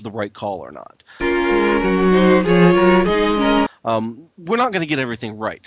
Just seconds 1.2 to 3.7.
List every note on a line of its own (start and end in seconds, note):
1.20 1.49 A#3
1.20 2.11 C#4
1.20 1.80 F4
1.20 2.10 A#4
1.49 1.80 G#3
1.82 2.44 F#3
1.82 2.43 F#4
2.11 2.42 D#4
2.11 2.43 C5
2.43 2.74 F3
2.43 3.07 F4
2.43 2.74 G#4
2.43 3.05 C#5
2.74 3.05 F#3
2.74 3.04 A#4
3.04 3.67 G#3
3.04 3.36 D#4
3.04 3.35 G#4
3.04 3.67 D#5
3.36 3.67 C#4
3.36 3.67 A#4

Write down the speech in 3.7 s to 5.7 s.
Um, we're not going to get everything right.